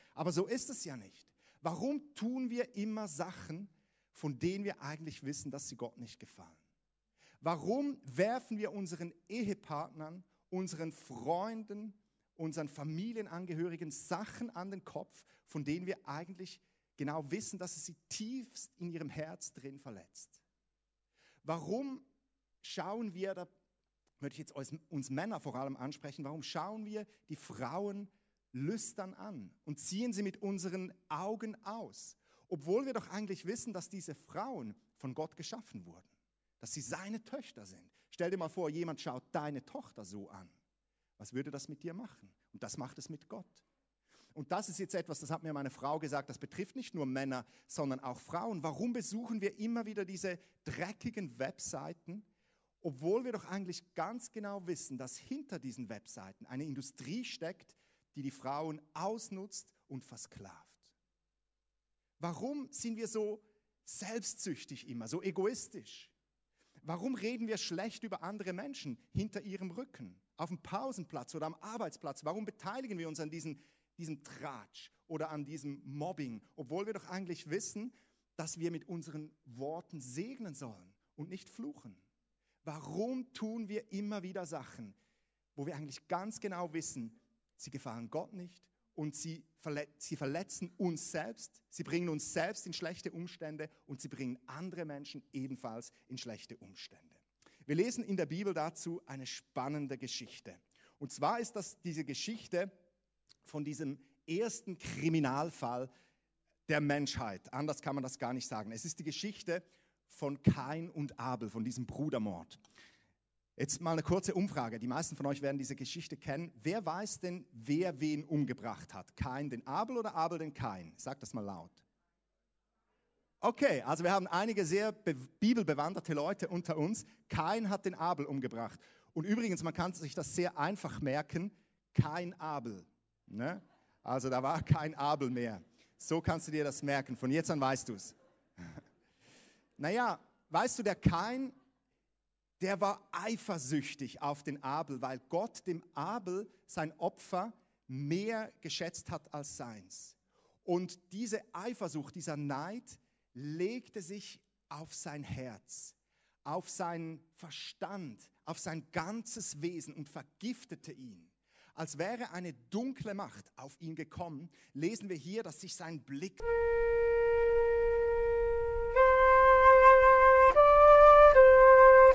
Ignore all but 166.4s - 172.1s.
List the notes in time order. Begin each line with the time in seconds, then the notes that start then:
166.40 A#4
168.95 C5
170.54 D5
171.34 C5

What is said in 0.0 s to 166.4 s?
Aber so ist es ja nicht. Warum tun wir immer Sachen, von denen wir eigentlich wissen, dass sie Gott nicht gefallen? Warum werfen wir unseren Ehepartnern, unseren Freunden, unseren Familienangehörigen Sachen an den Kopf, von denen wir eigentlich genau wissen, dass es sie tiefst in ihrem Herz drin verletzt? Warum schauen wir, da würde ich jetzt uns Männer vor allem ansprechen, warum schauen wir die Frauen lüstern an und ziehen sie mit unseren Augen aus, obwohl wir doch eigentlich wissen, dass diese Frauen von Gott geschaffen wurden? dass sie seine Töchter sind. Stell dir mal vor, jemand schaut deine Tochter so an. Was würde das mit dir machen? Und das macht es mit Gott. Und das ist jetzt etwas, das hat mir meine Frau gesagt, das betrifft nicht nur Männer, sondern auch Frauen. Warum besuchen wir immer wieder diese dreckigen Webseiten, obwohl wir doch eigentlich ganz genau wissen, dass hinter diesen Webseiten eine Industrie steckt, die die Frauen ausnutzt und versklavt? Warum sind wir so selbstsüchtig immer, so egoistisch? Warum reden wir schlecht über andere Menschen hinter ihrem Rücken, auf dem Pausenplatz oder am Arbeitsplatz? Warum beteiligen wir uns an diesen, diesem Tratsch oder an diesem Mobbing, obwohl wir doch eigentlich wissen, dass wir mit unseren Worten segnen sollen und nicht fluchen? Warum tun wir immer wieder Sachen, wo wir eigentlich ganz genau wissen, sie gefallen Gott nicht, und sie, sie verletzen uns selbst, sie bringen uns selbst in schlechte Umstände und sie bringen andere Menschen ebenfalls in schlechte Umstände. Wir lesen in der Bibel dazu eine spannende Geschichte. Und zwar ist das diese Geschichte von diesem ersten Kriminalfall der Menschheit. Anders kann man das gar nicht sagen. Es ist die Geschichte von Kain und Abel, von diesem Brudermord. Jetzt mal eine kurze Umfrage. Die meisten von euch werden diese Geschichte kennen. Wer weiß denn, wer wen umgebracht hat? Kain den Abel oder Abel den Kain? Sagt das mal laut. Okay, also wir haben einige sehr bibelbewanderte Leute unter uns. Kain hat den Abel umgebracht. Und übrigens, man kann sich das sehr einfach merken. Kein Abel. Ne? Also da war kein Abel mehr. So kannst du dir das merken. Von jetzt an weißt du es. naja, weißt du, der Kain der war eifersüchtig auf den Abel, weil Gott dem Abel sein Opfer mehr geschätzt hat als seins. Und diese Eifersucht, dieser Neid legte sich auf sein Herz, auf seinen Verstand, auf sein ganzes Wesen und vergiftete ihn. Als wäre eine dunkle Macht auf ihn gekommen, lesen wir hier, dass sich sein Blick